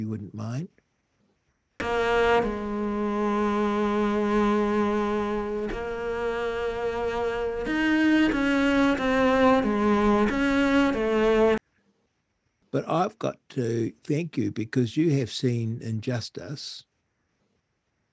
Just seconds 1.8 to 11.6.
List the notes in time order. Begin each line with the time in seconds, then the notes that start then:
1.80 A#3
2.42 G#3
5.71 A#3
7.66 D#4
8.32 C#4
8.97 C4
9.63 G#3
10.29 C#4
10.93 A3